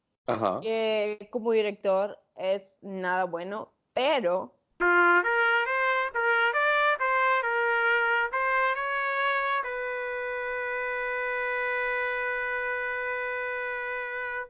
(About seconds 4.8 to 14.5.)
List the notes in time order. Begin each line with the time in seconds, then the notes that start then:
4.80 F4
5.23 A#4
5.66 C5
6.14 A#4
6.53 D5
6.99 C5
7.42 A#4
8.32 C5
8.75 C#5
9.63 B4